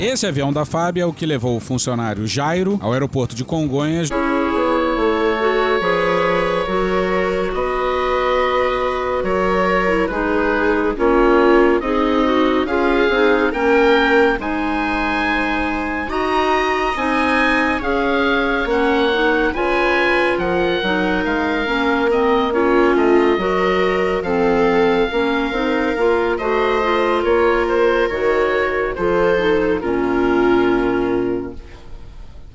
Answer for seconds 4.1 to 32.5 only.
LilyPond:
<<
  \new Staff \with { instrumentName = "oboe" } { \time 4/4 \tempo 4 = 70 cis''1 | dis''2 cis''4 b'4 | cis''4 dis''4 f''4 g''4 | gis''2 ais''4 gis''4 |
f''4 fis''4 gis''4 fis''4 | f''4 dis''8 cis''8 dis''4. f''8~ | f''2 dis''4 cis''8 c''8 | cis''4 c''4 ais'2 | }
  \new Staff \with { instrumentName = "viola" } { \time 4/4 gis'4 a'4 b'4 ais'4 | b'2 ais'4 gis'4 | f'4 dis'4 gis'4 ais'4 | c''2 dis''2 |
cis''2 b'4 ais'4~ | ais'4. f'4 ais'4 a'8~ | a'8 ais'4. c''4 ais'4~ | ais'4 a'4 f'2 | }
  \new Staff \with { instrumentName = "clarinet" } { \time 4/4 e'4. fis'8 gis'4 fis'4~ | fis'2~ fis'8. e'16 dis'4 | cis'4 gis'8 fis'8 f'8 dis'8 cis'4 | dis'2 fis'4 dis'4 |
gis'4 cis'8 dis'8 f'4. dis'8~ | dis'8 cis'8 c'8 cis'4 fis'4 c'8~ | c'8 cis'8 dis'8 f'8 fis'8 f'4. | fis'4 f'8 dis'8 cis'2 | }
  \new Staff \with { instrumentName = "bassoon" } { \time 4/4 cis'8 b8 a4 f4 fis4 | b2 fis4 gis4 | ais4 c'4 cis'8 c'8 ais4 | gis2 dis'4 c'4 |
cis'4 ais4 cis4 f8 fis8 | gis8 ais4. a8 fis4 f8~ | f8 ais8 c'8 ais8 a4 ais4 | dis4 f4 ais,2 | }
>>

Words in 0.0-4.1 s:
Esse avião da FAB é o que levou o funcionário Jairo ao aeroporto de Congonhas